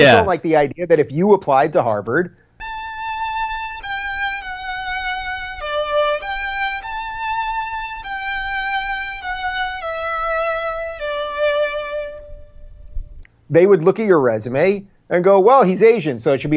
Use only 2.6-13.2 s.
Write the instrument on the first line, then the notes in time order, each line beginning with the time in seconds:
violin
2.60 A5
3.82 G5
4.41 F#5
5.60 D5
6.21 G5
6.82 A5
8.03 G5
9.21 F#5
9.81 E5
10.99 D5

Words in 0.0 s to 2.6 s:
just don't like the idea that if you applied to Harvard,